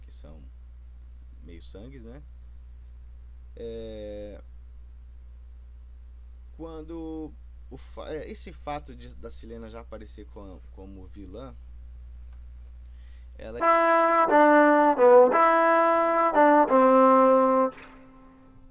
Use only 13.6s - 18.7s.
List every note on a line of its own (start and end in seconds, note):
13.60 14.28 E4
14.28 14.97 D4
14.97 15.31 B3
15.32 16.34 E4
16.34 16.68 D4
16.68 17.71 C4